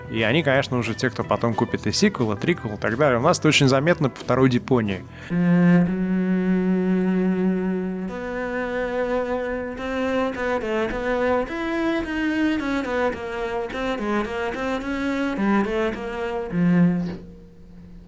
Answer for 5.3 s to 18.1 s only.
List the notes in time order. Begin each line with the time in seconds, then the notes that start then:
5.30 F3
5.87 F#3
8.08 B3
9.77 C4
10.35 B3
10.61 A3
10.91 B3
11.47 E4
12.04 D#4
12.59 C#4
12.84 B3
13.13 A#3
13.73 C4
13.98 G#3
14.25 A#3
14.54 C4
14.81 C#4
15.37 G3
15.65 A3
15.94 A#3
16.51 F3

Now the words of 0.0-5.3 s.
И они, конечно, уже те, кто потом купит и сиквел, и триквел и так далее. У нас это очень заметно по второй депонии.